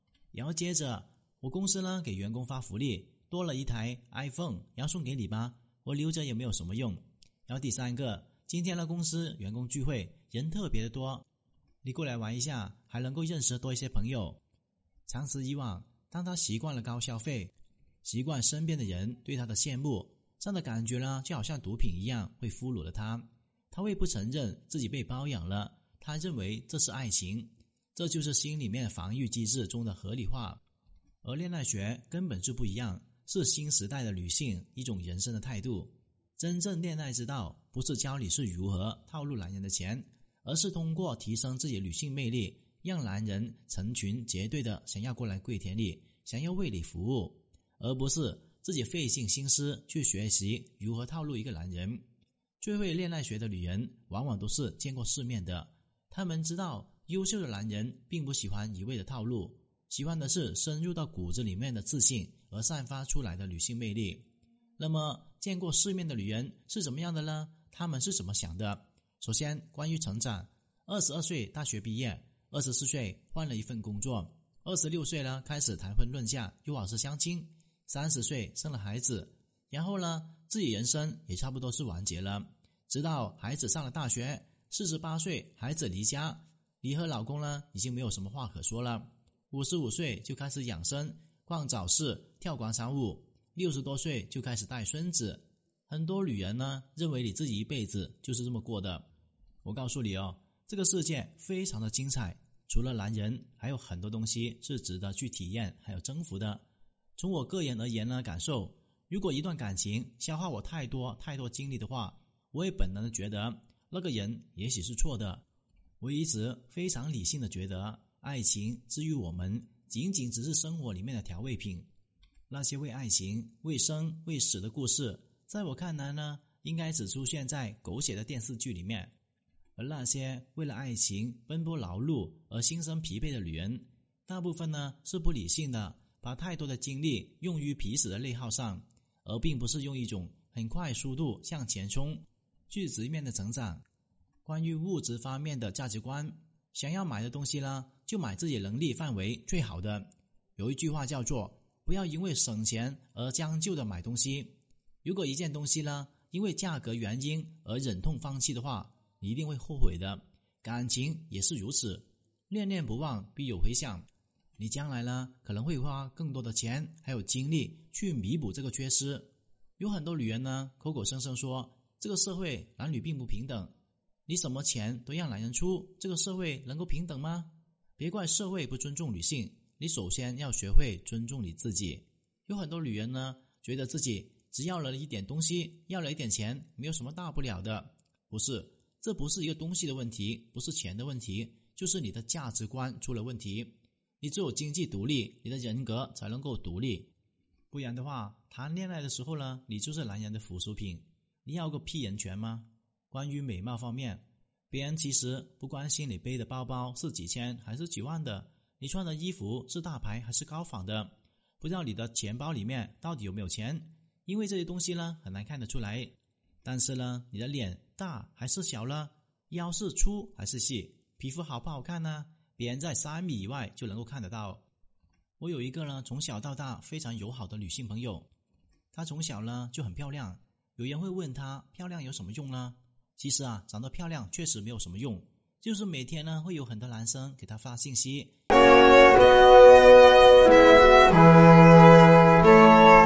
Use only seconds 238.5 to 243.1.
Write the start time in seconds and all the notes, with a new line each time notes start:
238.50 A#3 C#4 F#4 C#5
239.15 B3 D#5
240.45 G#3 E4 E5
240.78 F#4
241.11 E3 E4 G#4 B4
242.42 A3 A4 C#5